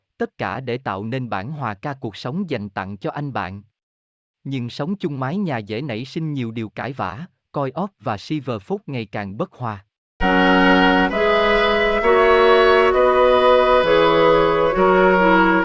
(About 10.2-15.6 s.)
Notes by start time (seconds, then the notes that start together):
10.20 F#3 C#4 A#4 F#5
11.09 G#3 G#4 B4 E5
12.02 A#3 F#4 C#5
12.92 B3 B4 D#5
13.82 E3 G#4 C#5
14.71 F#3 F#4 A#4
15.19 E4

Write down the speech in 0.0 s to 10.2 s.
tất cả để tạo nên bản hòa ca cuộc sống dành tặng cho anh bạn. Nhưng sống chung mái nhà dễ nảy sinh nhiều điều cãi vã, coi óp và Silverfoot ngày càng bất hòa.